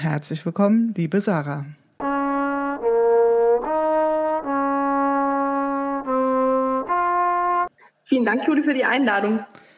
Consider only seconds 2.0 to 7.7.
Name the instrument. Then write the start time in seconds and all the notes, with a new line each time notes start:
trombone
2.00 C#4
2.80 A#3
3.65 D#4
4.43 C#4
6.04 C4
6.88 F4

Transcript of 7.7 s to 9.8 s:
Vielen Dank, Julie, für die Einladung.